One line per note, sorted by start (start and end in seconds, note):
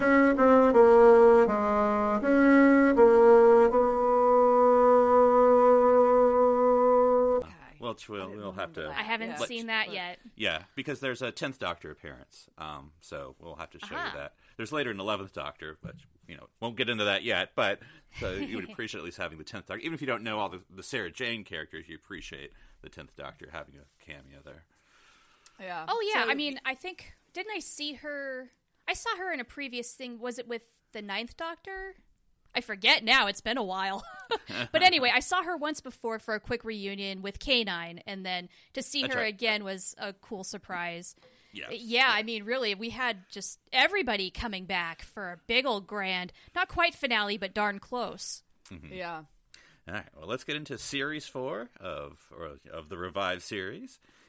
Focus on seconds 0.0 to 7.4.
0.00 0.34 C#4
0.37 0.73 C4
0.73 1.46 A#3
1.46 2.21 G#3
2.21 2.95 C#4
2.96 3.70 A#3
3.70 7.40 B3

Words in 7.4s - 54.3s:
Okay. Well, it's- we'll- we'll have to- that. I haven't Yeah. seen that yet. Yeah, because there's a tenth Doctor appearance, um, so we'll have to show Aha. you that. There's later an eleventh Doctor, but you know won't get into that yet. But so you would appreciate at least having the tenth Doctor, even if you don't know all the, the Sarah Jane characters, you appreciate the tenth Doctor having a cameo there. Yeah. Oh yeah, So- I mean, I think didn't I see her? I saw her in a previous thing. Was it with the Ninth Doctor? I forget now. It's been a while. but anyway, I saw her once before for a quick reunion with K9, and then to see That's her right. again was a cool surprise. Yes. Yeah, I mean, really, we had just everybody coming back for a big old grand, not quite finale, but darn close. Yeah. All right. Well, let's get into series four of or of the revived series,